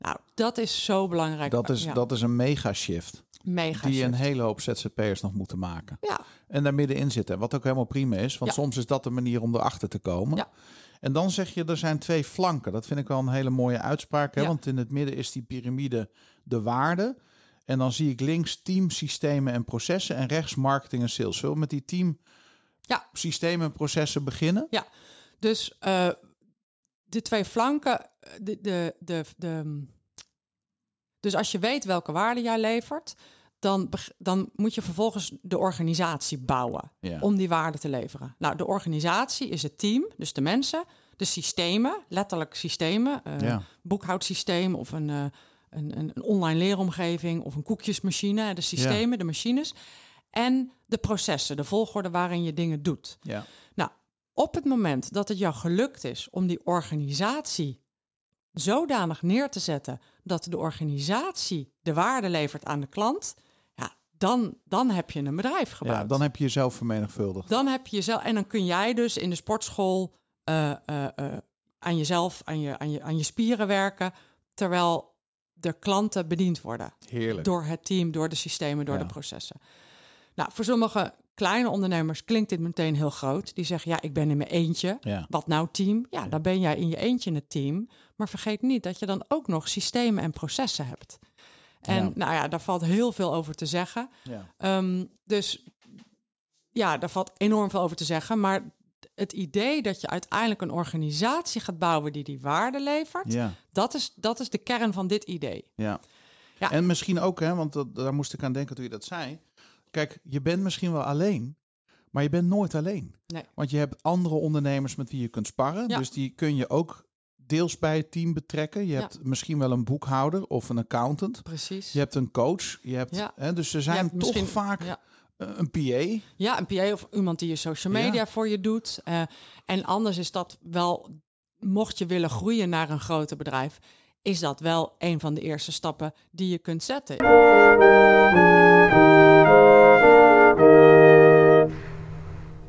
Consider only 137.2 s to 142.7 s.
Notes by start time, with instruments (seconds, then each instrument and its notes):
137.20 trombone D4, horn A#4, trumpet F5
137.26 tuba A#3
137.50 tuba G#3
137.76 tuba G3, trombone D#4, trumpet G5
138.31 tuba F3, trombone D4, horn G#4, trumpet G#5
138.89 tuba D#3, trombone D#4, horn G4, trumpet G5
139.44 tuba G#3, horn C5, trumpet F5
140.00 tuba A#3, trombone D4, horn A#4
140.27 horn G#4
140.55 tuba D#3, trombone A#3, horn G4, trumpet D#5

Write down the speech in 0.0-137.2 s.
Nou, dat is zo belangrijk. Dat is, Ja, dat is een mega shift. mega. Die een hele hoop ZZP'ers nog moeten maken. Ja, En daar middenin zitten. Wat ook helemaal prima is. Want Ja. soms is dat de manier om erachter te komen. Ja. En dan zeg je, er zijn twee flanken. Dat vind ik wel een hele mooie uitspraak. Hè? Ja. Want in het midden is die piramide de waarde. En dan zie ik links team, systemen en processen. En rechts marketing en sales. Zullen we met die team, ja, systemen en processen beginnen? ja. Dus eh, de twee flanken, de, de, de, de, dus als je weet welke waarde jij levert, dan, dan moet je vervolgens de organisatie bouwen Ja. om die waarde te leveren. Nou, de organisatie is het team, dus de mensen, de systemen, letterlijk systemen, eh, Ja. boekhoudsysteem of een, eh, een, een, een online leeromgeving of een koekjesmachine, de systemen, de machines. En de processen, de volgorde waarin je dingen doet. Ja. Nou, op het moment dat het jou gelukt is om die organisatie zodanig neer te zetten dat de organisatie de waarde levert aan de klant, ja, dan, dan heb je een bedrijf gebouwd. ja, dan heb je jezelf vermenigvuldigd. Dan heb je jezelf, en dan kun jij dus in de sportschool eh, eh, eh, aan jezelf, aan je, aan, je, aan je spieren werken, terwijl de klanten bediend worden. Heerlijk. Door het team, door de systemen, door Ja. de processen. Nou, voor sommige kleine ondernemers klinkt dit meteen heel groot. Die zeggen, ja, ik ben in mijn eentje. Ja. Wat nou team? Ja, dan ben jij in je eentje in het team. Maar vergeet niet dat je dan ook nog systemen en processen hebt. En Ja. nou ja, daar valt heel veel over te zeggen. Ja. Ehm, dus ja, daar valt enorm veel over te zeggen. Maar het idee dat je uiteindelijk een organisatie gaat bouwen die die waarde levert, Ja. dat, is, dat is de kern van dit idee. Ja. Ja. En misschien ook, hè, want dat, daar moest ik aan denken toen je dat zei. Kijk, je bent misschien wel alleen, maar je bent nooit alleen. Nee. Want je hebt andere ondernemers met wie je kunt sparren. Ja. Dus die kun je ook deels bij het team betrekken. Je Ja. hebt misschien wel een boekhouder of een accountant. Precies. Je hebt een coach. Je hebt, Ja. hè, dus er Je zijn toch misschien- vaak eh, een PA. Ja, een PA of iemand die je social media voor je doet. Eh, en anders is dat wel, mocht je willen groeien naar een groter bedrijf, is dat wel een van de eerste stappen die je kunt zetten.